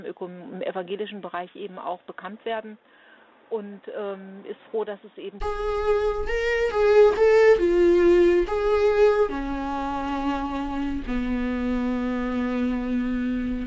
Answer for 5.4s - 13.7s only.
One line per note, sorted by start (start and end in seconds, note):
5.41 6.27 G#4
6.27 6.70 A#4
6.70 7.14 G#4
7.16 7.58 A4
7.58 8.45 F4
8.47 9.29 G#4
9.29 11.03 C#4
11.06 13.66 B3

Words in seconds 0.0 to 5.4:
im evangelischen Bereich eben auch bekannt werden und ähm, ist froh, dass es eben